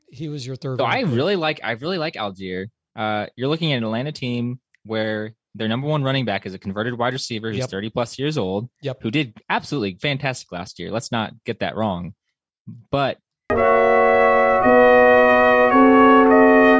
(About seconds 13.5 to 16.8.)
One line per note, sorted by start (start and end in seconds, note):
13.50 14.59 A#3
13.50 16.80 F#4
13.50 14.63 C#5
13.57 14.61 E5
14.61 15.72 B3
14.61 15.72 B4
14.61 15.70 D#5
15.70 16.80 C4
15.70 16.80 A4
15.70 16.25 C#5
16.29 16.80 D#5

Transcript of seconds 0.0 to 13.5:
he was your third. So I really like I really like Allgeier. Uh, you're looking at an Atlanta team where their number one running back is a converted wide receiver who's Yep. 30 plus years old, Yep. who did absolutely fantastic last year. Let's not get that wrong. But